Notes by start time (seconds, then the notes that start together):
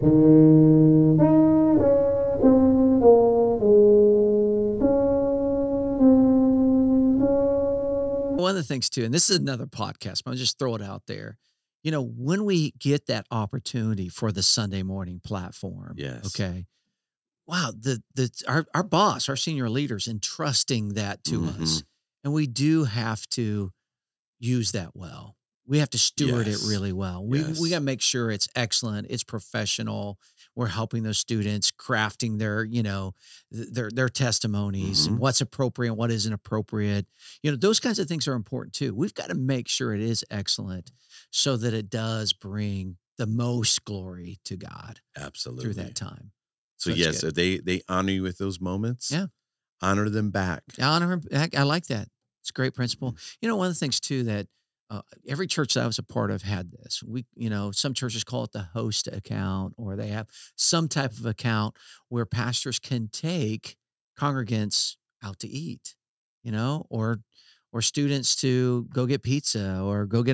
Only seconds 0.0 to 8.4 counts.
0.02 D#3
1.18 D#4
1.78 C#4
2.41 C4
3.00 A#3
3.59 G#3
4.80 C#4
5.98 C4
7.19 C#4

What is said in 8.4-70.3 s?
one of the things too, and this is another podcast, but I'll just throw it out there. You know, when we get that opportunity for the Sunday morning platform, Yes. okay. Wow, the the our our boss, our senior leaders, entrusting that to us, Mhm. and we do have to use that well. We have to steward Yes. it really well. We Yes. we got to make sure it's excellent, it's professional. We're helping those students crafting their, you know, their their testimonies and Mhm. what's appropriate, and what isn't appropriate. You know, those kinds of things are important too. We've got to make sure it is excellent so that it does bring the most glory to God Absolutely. through that time. So That's yes, they they honor you with those moments. Yeah. Honor them back. I honor him back. I like that. It's a great principle. Mm. You know, one of the things too that uh, every church that I was a part of had this. We, you know, some churches call it the host account, or they have some type of account where pastors can take congregants out to eat, you know, or or students to go get pizza or go get